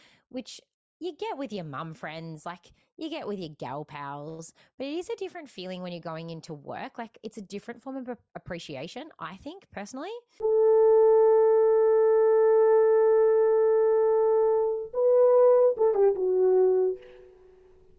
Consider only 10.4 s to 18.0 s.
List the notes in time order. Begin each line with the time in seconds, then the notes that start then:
10.40 A4
14.93 B4
15.77 A4
15.94 G4
16.15 F#4